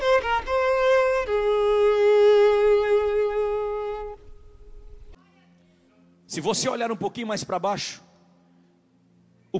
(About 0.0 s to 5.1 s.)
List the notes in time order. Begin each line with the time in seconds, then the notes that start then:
0.00 C5
0.21 A#4
0.46 C5
1.26 G#4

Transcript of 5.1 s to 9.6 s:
Se você olhar um pouquinho mais para baixo, o